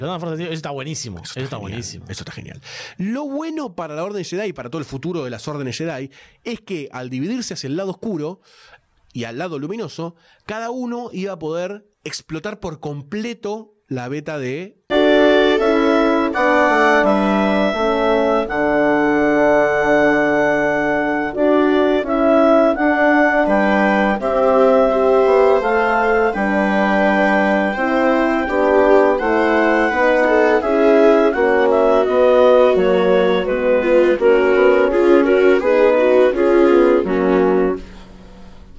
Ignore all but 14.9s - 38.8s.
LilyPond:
<<
  \new Staff \with { instrumentName = "clarinet" } { \time 4/4 \tempo 4 = 84 d''4 e''4 fis''4 e''4~ | e''4 fis''2.~ | fis''4 d''4 e''4 fis''4 | g''4 e''2 f''4 |
g''1 | fis''2 e''4 fis''8 e''8 | dis''4 cis''4 b'4 ais'4 | gis'8 ais'8 b'4 gis'4 fis'4 | }
  \new Staff \with { instrumentName = "viola" } { \time 4/4 a'2 d''4 b'4 | a'1~ | a'1 | b'4 g'4 c''2 |
b'2 c''4 g'4 | c''4 b'8 a'8 gis'4 fis'4~ | fis'2~ fis'8 f'8 fis'4 | f'8 fis'8 gis'8 fis'8 f'4 cis'4 | }
  \new Staff \with { instrumentName = "horn" } { \time 4/4 fis'4 e'4 d'2 | cis'4 d'2.~ | d'4 fis'4 e'4 d'4~ | d'4 c'4 g'4 a'4 |
d'2 e'4 d'4 | e'4 dis'4 e'4 cis'4 | b4 ais4 b4 cis'4~ | cis'4 dis'4 cis'8 b8 ais4 | }
  \new Staff \with { instrumentName = "bassoon" } { \time 4/4 d'4 cis'4 b8 a8 g4 | a4 d2.~ | d4 d'4 cis'4 d'4 | g4 c'4. b8 a4 |
g2 c'4 b4 | a4 b4 cis'4 ais4 | b4 fis4 gis4 ais8 b8 | cis'4 b4 cis'4 fis4 | }
>>